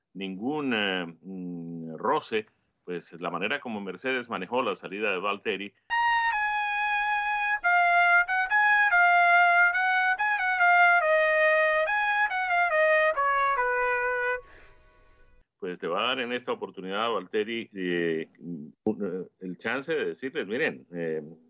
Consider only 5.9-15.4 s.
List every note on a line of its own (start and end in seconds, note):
5.90 6.31 A#5
6.31 7.59 G#5
7.63 8.26 F5
8.27 8.49 F#5
8.49 8.90 G#5
8.90 9.73 F5
9.73 10.15 F#5
10.17 10.38 G#5
10.38 10.59 F#5
10.59 11.01 F5
11.01 11.86 D#5
11.86 12.28 G#5
12.30 12.49 F#5
12.49 12.70 F5
12.70 13.13 D#5
13.15 13.56 C#5
13.56 14.41 B4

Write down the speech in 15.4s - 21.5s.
pues le va a dar en esta oportunidad a Valtteri eh, el chance de decirles, miren, eh,